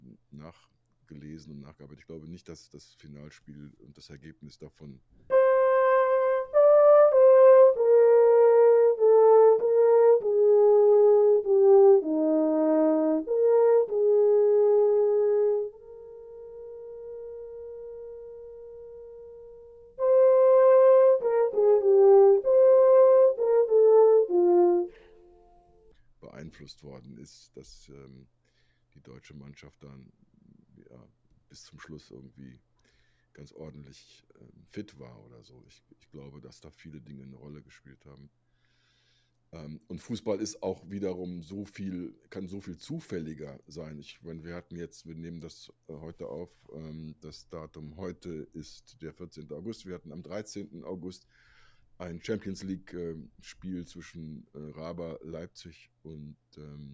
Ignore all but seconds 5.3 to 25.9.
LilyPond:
\new Staff \with { instrumentName = "horn" } { \time 4/4 \tempo 4 = 98 c''2 d''4 c''4 | ais'2 a'4 ais'4 | gis'2 g'4 dis'4~ | dis'4 ais'4 gis'2~ |
gis'4 ais'2.~ | ais'1 | c''2 ais'8 gis'8 g'4 | c''4. ais'8 a'4 f'4 | }